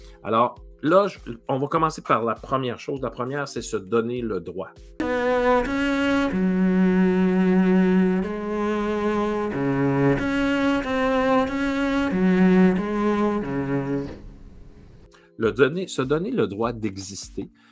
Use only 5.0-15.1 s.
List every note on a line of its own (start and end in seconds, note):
5.00 5.65 B3
5.65 6.30 C#4
6.31 8.22 F#3
8.22 9.51 G#3
9.53 10.17 C#3
10.18 10.83 C#4
10.83 11.47 C4
11.47 12.11 C#4
12.11 12.76 F#3
12.77 13.42 G#3
13.42 14.06 C#3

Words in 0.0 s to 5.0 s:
Alors là, on va commencer par la première chose. La première, c'est se donner le droit.